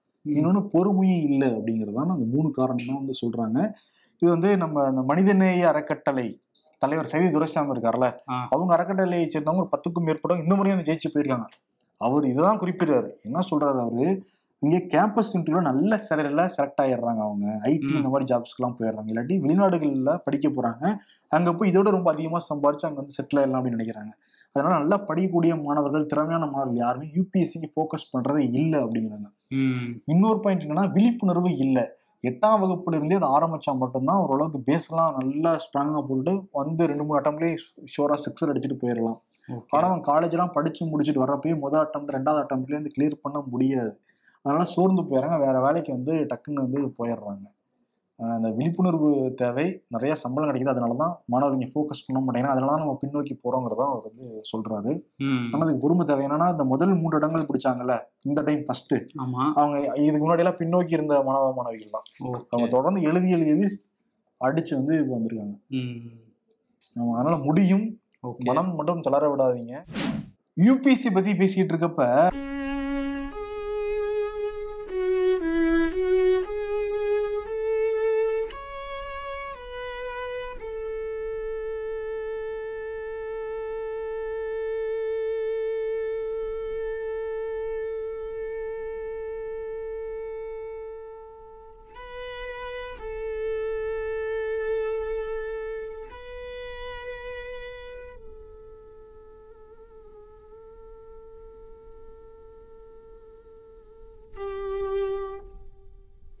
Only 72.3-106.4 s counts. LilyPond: \new Staff \with { instrumentName = "viola" } { \time 4/4 \tempo 4 = 58 cis'4 gis'4. fis'8 e'8 fis'8 | gis'4 a'4 cis''4 b'4 | a'1~ | a'1~ |
a'2. b'4 | a'2. b'4~ | b'4 a'2.~ | a'2. g'4 | }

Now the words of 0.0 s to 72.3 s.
இன்னொன்னு பொறுமையும் இல்லை அப்படிங்கறதான அந்த மூணு காரணம் தான் வந்து சொல்றாங்க. இது வந்து நம்ம அந்த மனிதநேய அறக்கட்டளை தலைவர் செய்தி துரைசாமி இருக்கார்ல ஆ. அவங்க அறக்கட்டளையை சேர்ந்தவங்க ஒரு பத்துக்கும் மேற்பட்டவங்க இந்த முறையும் வந்து ஜெயிச்சு போயிருக்காங்க. அவர் இதுதான் குறிப்பிடுறாரு. என்ன சொல்றாரு அவரு? இங்கே கேம்பஸ் இன்டர்வியூல நல்ல சேலரியில செலக்ட் ஆயிடுறாங்க அவங்க. ஐடி. இந்த மாதிரி ஜாப்ஸ்க்குலாம் போயிடுறாங்க. இல்லாட்டி வெளிநாடுகள்ல படிக்க போறாங்க. அங்க போய் இதோட ரொம்ப அதிகமா சம்பாரிச்சு அங்க வந்து செட்டில் ஆயிடலாம் அப்படின்னு நினைக்கிறாங்க. அதனால நல்லா படிக்கக்கூடிய மாணவர்கள் திறமையான மாணவர்கள் யாருமே யூபிஎஸ்சிக்கு ஃபோக்கஸ் பண்றதே இல்லை அப்படிங்கிறாங்க. இன்னொரு பாயிண்ட் என்னன்னா விழிப்புணர்வு இல்லை. எட்டாம் வகுப்புல இருந்தே அதை ஆரம்பிச்சா மட்டும்தான் ஓரளவுக்கு பேஸ்லாம் நல்லா ஸ்ட்ராங்கா போட்டு வந்து ரெண்டு மூணு அட்டம்லேயே ஷோரா சிக்ஸர் அடிச்சுட்டு போயிடலாம். ஓகே ஆனா அவன் காலேஜ் எல்லாம் படிச்சு முடிச்சுட்டு வர்றப்பயே முதல் அட்டம் ரெண்டாவது அட்டம்ப்ட்ல இருந்து கிளியர் பண்ண முடியாது. அதனால சோர்ந்து போயிடுறாங்க வேற வேலைக்கு வந்து டக்குன்னு வந்து போயிடுறாங்க அந்த விழிப்புணர்வு தேவை நிறைய சம்பளம் கிடைக்குது. அதனால தான் மாணவர்கள் ஃபோக்கஸ் பண்ண மாட்டேங்கிறாங்க. அதனால தான் நம்ம பின்னோக்கி போறோங்கிறத அவர் வந்து சொல்றாரு. ம். ஆனா அதுக்கு பொறுமை தேவை. என்னன்னா இந்த முதல் மூன்று இடங்கள் பிடிச்சாங்கல்ல இந்த டைம் ஃபர்ஸ்ட் அவங்க இதுக்கு முன்னாடி எல்லாம் பின்னோக்கி இருந்த மாணவ மாணவிகள் தான் அவங்க தொடர்ந்து எழுதி எழுதி அடிச்சு வந்து இப்ப வந்திருக்காங்க. அதனால முடியும். மனம் மட்டும் தளர விடாதீங்க. யூபிஎஸ்சி பத்தி பேசிட்டு இருக்கப்ப